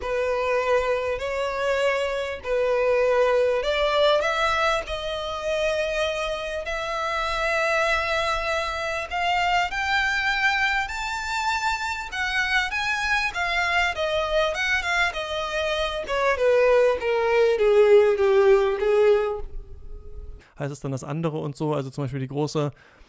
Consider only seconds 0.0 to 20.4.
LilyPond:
\new Staff \with { instrumentName = "violin" } { \time 4/4 \tempo 4 = 99 b'2 cis''2 | b'2 d''4 e''4 | dis''2. e''4~ | e''2. f''4 |
g''2 a''2 | fis''4 gis''4 f''4 dis''4 | fis''8 f''8 dis''4. cis''8 b'4 | ais'4 gis'4 g'4 gis'4 | }